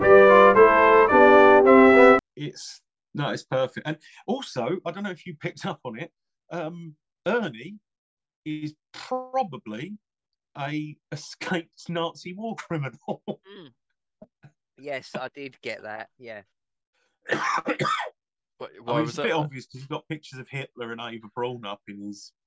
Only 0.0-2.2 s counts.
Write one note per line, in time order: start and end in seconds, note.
0.00 0.55 G3
0.00 0.28 G4
0.00 0.54 B4
0.00 0.54 D5
0.28 0.55 F4
0.54 1.10 A3
0.54 1.09 E4
0.54 1.09 A4
0.54 1.07 C5
1.07 1.64 B3
1.07 1.64 D4
1.07 2.19 G4
1.07 1.62 D5
1.64 2.19 C4
1.64 1.91 C4
1.64 2.19 E5
1.94 2.19 B3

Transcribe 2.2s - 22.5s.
it's no, it's perfect. And also, I don't know if you picked up on it. um, Ernie is probably a escaped Nazi war criminal. Mm. Yes, I did get that. Yeah. Why, I mean, was it's a bit that? obvious because you've got pictures of Hitler and Eva Braun up in his.